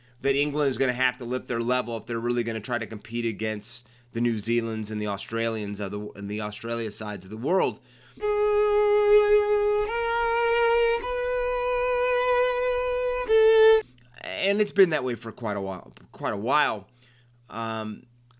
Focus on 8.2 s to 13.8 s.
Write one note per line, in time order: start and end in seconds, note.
8.20 9.87 G#4
9.87 10.99 A#4
11.02 13.26 B4
13.27 13.82 A4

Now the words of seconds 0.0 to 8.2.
that England is going to have to lift their level if they're really going to try to compete against the New Zealands and the Australians of the and the Australia sides of the world.